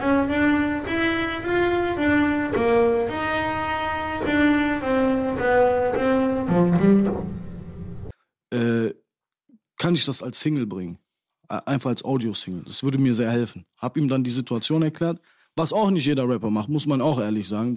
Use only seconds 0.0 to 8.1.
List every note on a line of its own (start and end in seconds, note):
0.00 0.28 C#4
0.28 0.84 D4
0.86 1.42 E4
1.42 1.97 F4
1.97 2.53 D4
2.55 3.08 A#3
3.08 4.22 D#4
4.26 4.81 D4
4.81 5.38 C4
5.38 5.95 B3
5.95 6.48 C4
6.48 6.77 F3
6.78 7.07 G3